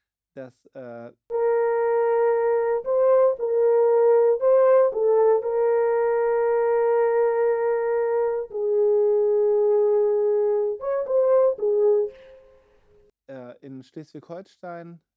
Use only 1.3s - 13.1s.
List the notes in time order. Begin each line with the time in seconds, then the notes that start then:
1.30 A#4
2.84 C5
3.39 A#4
4.40 C5
4.92 A4
5.42 A#4
8.50 G#4
10.79 C#5
11.06 C5
11.58 G#4